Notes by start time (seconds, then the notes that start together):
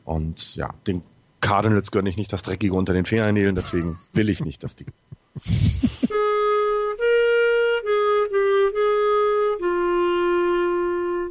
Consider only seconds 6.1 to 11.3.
6.10 G#4
6.98 A#4
7.83 G#4
8.30 G4
8.71 G#4
9.59 F4